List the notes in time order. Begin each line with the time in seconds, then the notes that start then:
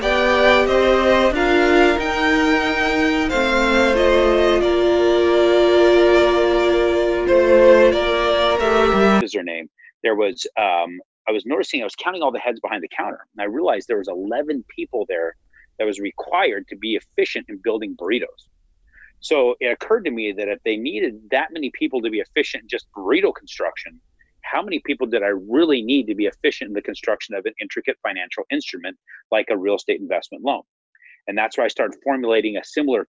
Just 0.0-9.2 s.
0.00 B3 G4 D5 G5
0.66 C4 C5 D#5
1.30 D4 F4 A#4 F5
1.97 D#4 G5
3.29 A3 C4 C5 F5
3.95 F4 D#5
4.61 A#3 A#4 D5
7.26 A3 C5
7.91 A#3 A#4 D5
8.58 A3 G4 E5
8.93 G3